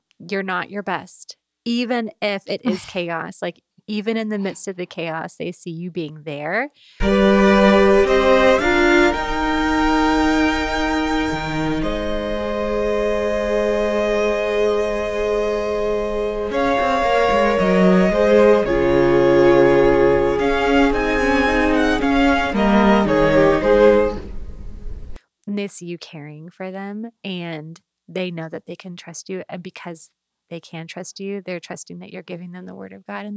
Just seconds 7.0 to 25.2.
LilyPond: <<
  \new Staff \with { instrumentName = "violin" } { \time 4/4 \tempo 4 = 112 d''2 dis''4 f''4 | g''1~ | g''4 dis''2.~ | dis''1~ |
dis''4.~ dis''16 f''2 dis''16~ | dis''4.~ dis''16 cis''2~ cis''16~ | cis''4 f''4 gis''4. fis''8 | f''4 dis''4 cis''4 c''4 | }
  \new Staff \with { instrumentName = "violin" } { \time 4/4 b'2 c''4 ais'4~ | ais'1~ | ais'4 c''2.~ | c''1~ |
c''4.~ c''16 cis''2~ cis''16~ | cis''8. c''4 gis'2~ gis'16~ | gis'1~ | gis'4 ais'4 gis'8 g'8 gis'4 | }
  \new Staff \with { instrumentName = "viola" } { \time 4/4 g'2. f'4 | dis'1~ | dis'2 gis'2~ | gis'1~ |
gis'2~ gis'8. ais'4~ ais'16~ | ais'8. gis'4 f'2~ f'16~ | f'4 cis'4 dis'8 cis'8 dis'4 | cis'4 ais4 dis'2 | }
  \new Staff \with { instrumentName = "cello" } { \time 4/4 g2 c'4 d'4 | dis'1 | dis4 gis2.~ | gis1~ |
gis4.~ gis16 cis'8 c'8 ais8 gis8 fis16~ | fis8. gis4 cis2~ cis16~ | cis4 cis'4 c'2 | cis'4 g4 dis4 gis4 | }
>>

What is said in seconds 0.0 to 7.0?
you're not your best, even if it is chaos, like even in the midst of the chaos, they see you being there,